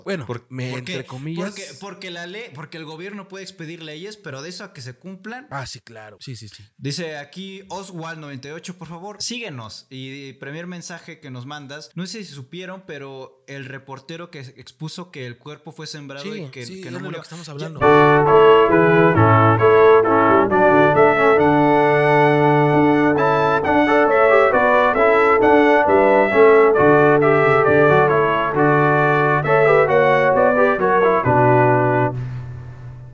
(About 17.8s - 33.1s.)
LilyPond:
<<
  \new Staff \with { instrumentName = "trumpet" } { \time 4/4 \tempo 4 = 134 d''4 cis''4 b'4 a'4 | cis''4 a'4 d''4 e''4 | fis''1 | a''4 fis''4 e''4 d''4 |
e''4 fis''4 e''2 | d''4 e''4 d''4 cis''4 | d''2 e''4 fis''4 | d''4 cis''4 b'2 | }
  \new Staff \with { instrumentName = "horn" } { \time 4/4 a'2 gis'4 e'4 | a'4 e'4 fis'4 a'4~ | a'1~ | a'4. d''8 cis''4 b'4 |
a'2 b'4 a'4~ | a'1~ | a'2 cis''8 b'8 cis''4~ | cis''8 b'8 ais'4 fis'2 | }
  \new Staff \with { instrumentName = "trombone" } { \time 4/4 fis'4 e'2 cis'4 | e'4 cis'4 d'4. cis'8 | d'1 | e'4 d'8 a'4 g'8 fis'4 |
e'4 d'2 cis'4 | fis'4 g'4. fis'8 e'4 | fis'2 a'8 g'8 fis'4~ | fis'8 g'8 fis'8 e'8 d'2 | }
  \new Staff \with { instrumentName = "tuba" } { \time 4/4 d4 a4 e4 a,4 | a4. g8 fis8 d8 a4 | d2. d'4 | cis'4 d'4 a4 b4 |
cis'4 d'4 g4 a4 | d4. cis8 d8 fis8 a4 | d2 a4 ais4 | b4 fis4 b,2 | }
>>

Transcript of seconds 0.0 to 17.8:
Bueno, me- entre comillas- Porque, porque la ley, porque el gobierno puede expedir leyes, pero de eso a que se cumplan. Ah, sí, claro. Sí, sí, sí. Dice aquí Oswald98, por favor, síguenos. Y primer mensaje que nos mandas, no sé si supieron, pero el reportero que expuso que el cuerpo fue sembrado Sí, y que, sí, que no murió. que estamos Ya- hablando.